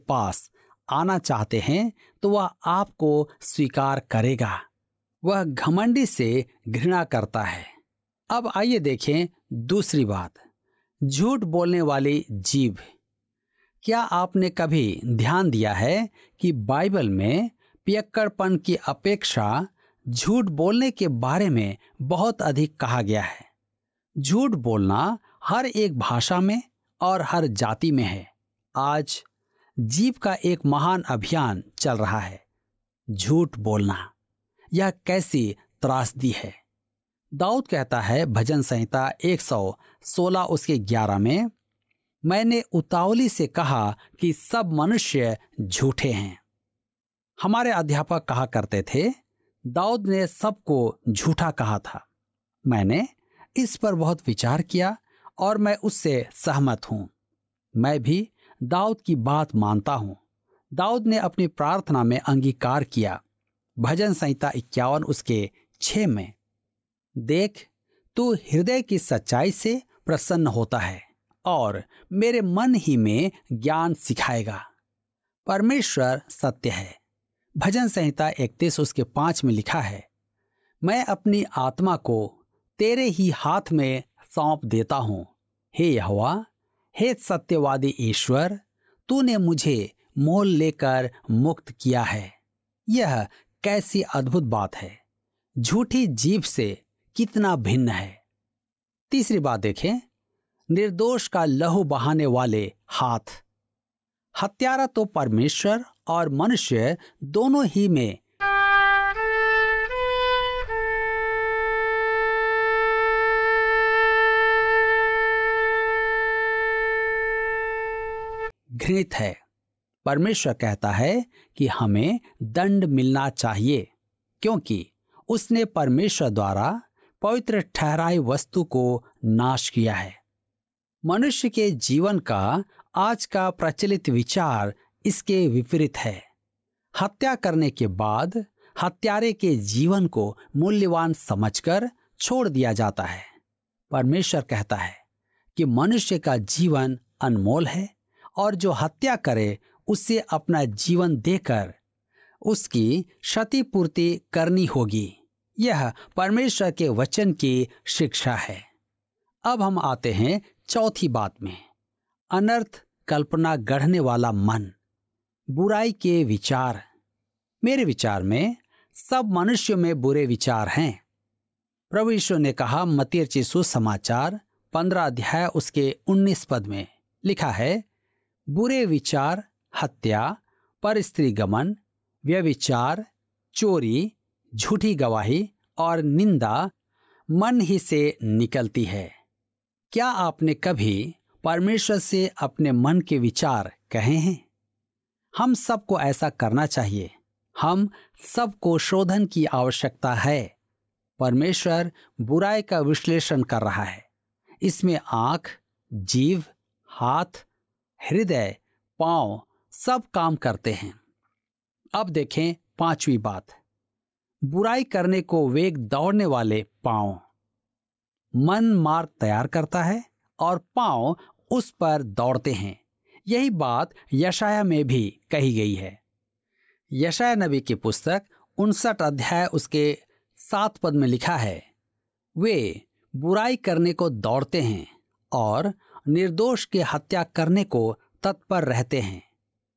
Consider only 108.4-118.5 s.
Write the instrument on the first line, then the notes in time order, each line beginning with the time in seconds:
oboe
108.40 G4
109.14 A4
109.89 B4
110.67 A4